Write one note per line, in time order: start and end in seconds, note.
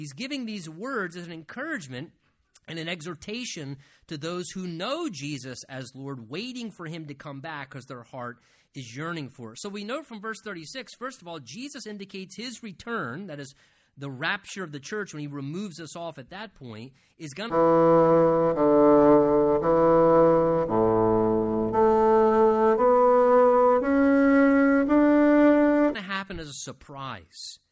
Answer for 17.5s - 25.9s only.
17.50 18.54 E3
18.54 19.60 D3
19.61 20.66 E3
20.67 21.72 A2
21.72 22.76 A3
22.76 23.80 B3
23.80 24.85 C#4
24.87 25.92 D4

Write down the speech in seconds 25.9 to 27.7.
to happen as a surprise.